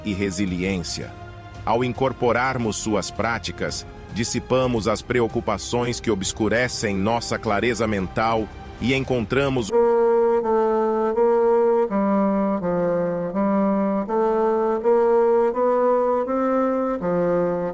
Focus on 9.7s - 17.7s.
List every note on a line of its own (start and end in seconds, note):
9.70 10.42 A#3
10.42 11.14 A3
11.14 11.87 A#3
11.89 12.60 G3
12.60 13.33 F3
13.33 14.06 G3
14.07 14.80 A3
14.83 15.52 A#3
15.52 16.25 B3
16.25 16.98 C4
17.00 17.73 F3